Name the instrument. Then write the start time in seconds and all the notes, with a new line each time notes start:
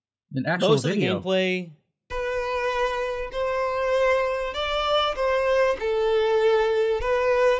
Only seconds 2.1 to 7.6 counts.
violin
2.10 B4
3.31 C5
4.54 D5
5.15 C5
5.79 A4
7.00 B4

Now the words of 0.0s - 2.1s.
An actual most video. of the gameplay